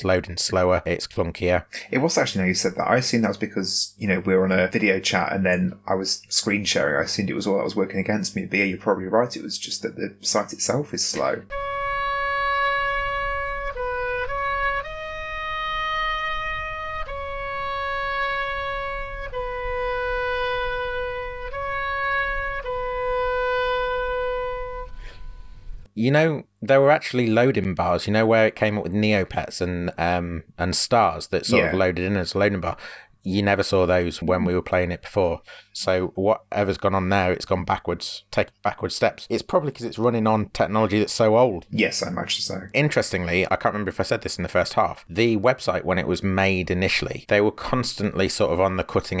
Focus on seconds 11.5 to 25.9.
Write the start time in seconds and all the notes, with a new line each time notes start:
11.50 C#5
13.75 B4
14.27 C#5
14.83 D#5
17.07 C#5
19.32 B4
21.51 C#5
22.64 B4